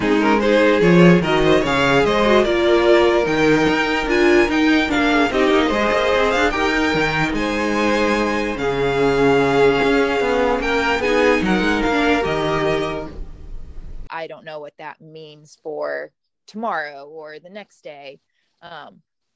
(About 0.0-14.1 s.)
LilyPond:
<<
  \new Staff \with { instrumentName = "violin" } { \time 4/4 \tempo 4 = 147 gis'8 ais'8 c''4 cis''4 dis''4 | f''4 dis''4 d''2 | g''2 gis''4 g''4 | f''4 dis''2~ dis''8 f''8 |
g''2 gis''2~ | gis''4 f''2.~ | f''2 g''4 gis''4 | fis''4 f''4 dis''2 | }
  \new Staff \with { instrumentName = "violin" } { \time 4/4 dis'4 gis'2 ais'8 c''8 | cis''4 c''4 ais'2~ | ais'1~ | ais'8 gis'8 g'4 c''2 |
ais'2 c''2~ | c''4 gis'2.~ | gis'2 ais'4 gis'4 | ais'1 | }
  \new Staff \with { instrumentName = "viola" } { \time 4/4 c'8 cis'8 dis'4 f'4 fis'4 | gis'4. fis'8 f'2 | dis'2 f'4 dis'4 | d'4 dis'4 gis'2 |
g'8 dis'2.~ dis'8~ | dis'4 cis'2.~ | cis'2. dis'4~ | dis'4~ dis'16 d'8. g'2 | }
  \new Staff \with { instrumentName = "cello" } { \time 4/4 gis2 f4 dis4 | cis4 gis4 ais2 | dis4 dis'4 d'4 dis'4 | ais4 c'8 ais8 gis8 ais8 c'8 d'8 |
dis'4 dis4 gis2~ | gis4 cis2. | cis'4 b4 ais4 b4 | fis8 gis8 ais4 dis2 | }
>>